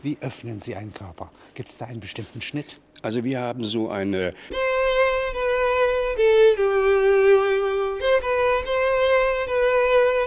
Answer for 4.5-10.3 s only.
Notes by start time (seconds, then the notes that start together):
4.52 C5
5.33 B4
6.17 A4
6.56 G4
8.00 C5
8.22 B4
8.65 C5
9.46 B4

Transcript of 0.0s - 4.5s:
wie öffnen Sie einen Körper? Gibt es da einen bestimmten Schnitt? Also wir haben so eine,